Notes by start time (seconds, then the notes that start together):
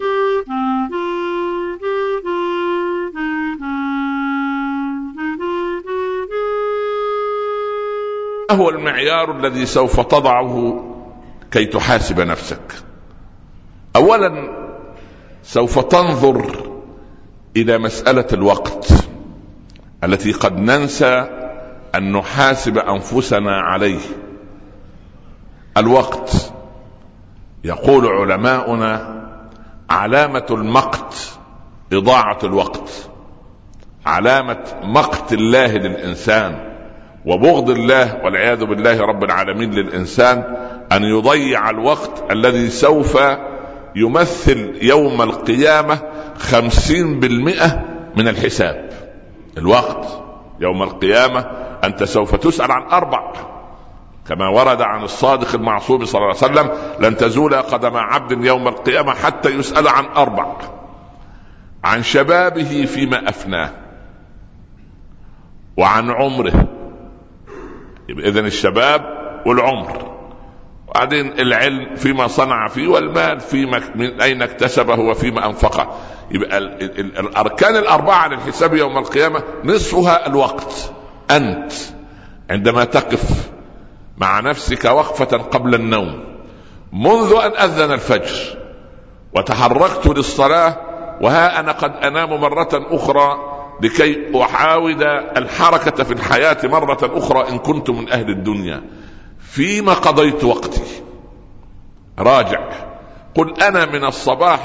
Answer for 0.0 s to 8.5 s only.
0.00 G4
0.46 C4
0.89 F4
1.79 G4
2.22 F4
3.12 D#4
3.58 C#4
5.14 D#4
5.37 F4
5.83 F#4
6.27 G#4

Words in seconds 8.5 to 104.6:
هو المعيار الذي سوف تضعه كي تحاسب نفسك؟ اولا سوف تنظر إلى مسألة الوقت التي قد ننسى أن نحاسب أنفسنا عليه. الوقت يقول علماؤنا علامة المقت إضاعة الوقت. علامة مقت الله للإنسان. وبغض الله والعياذ بالله رب العالمين للإنسان أن يضيع الوقت الذي سوف يمثل يوم القيامة خمسين بالمئة من الحساب. الوقت يوم القيامة أنت سوف تسأل عن أربع. كما ورد عن الصادق المعصوم صلى الله عليه وسلم لن تزول قدم عبد يوم القيامة حتى يسأل عن أربع. عن شبابه فيما أفناه وعن عمره اذا الشباب والعمر. وبعدين العلم فيما صنع فيه والمال فيما من أين اكتسبه وفيما انفقه يبقى الأركان الأربعة للحساب يوم القيامة نصفها الوقت. أنت عندما تقف مع نفسك وقفة قبل النوم منذ أن أذن الفجر وتحركت للصلاة وها أنا قد أنام مرة أخرى لكي احاول الحركة في الحياة مرة أخرى إن كنت من أهل الدنيا. فيما قضيت وقتي. راجع. قل أنا من الصباح